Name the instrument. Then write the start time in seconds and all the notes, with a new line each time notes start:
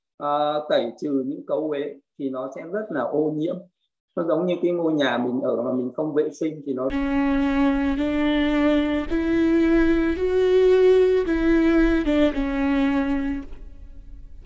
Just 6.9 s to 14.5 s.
viola
6.90 C#4
7.97 D4
9.10 E4
10.16 F#4
11.25 E4
12.05 D4
12.33 C#4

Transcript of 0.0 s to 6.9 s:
uh, tẩy trừ những cấu uế thì nó sẽ rất là ô nhiễm. Nó giống như cái ngôi nhà mình ở mà mình không vệ sinh thì nó